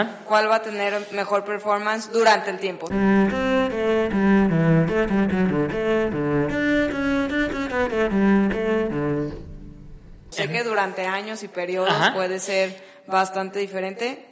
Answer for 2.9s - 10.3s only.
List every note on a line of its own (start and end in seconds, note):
2.90 3.30 G3
3.30 3.70 C4
3.71 4.11 A3
4.12 4.49 G3
4.49 4.88 E3
4.88 5.08 A3
5.09 5.29 G3
5.31 5.49 F#3
5.49 5.69 D3
5.72 6.12 A3
6.12 6.50 D3
6.50 6.90 D4
6.91 7.30 C#4
7.30 7.50 D4
7.52 7.70 C#4
7.70 7.90 B3
7.90 8.10 A3
8.10 8.50 G3
8.53 8.90 A3
8.90 9.30 D3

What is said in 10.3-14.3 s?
Sé que durante años y periodos puede ser bastante diferente.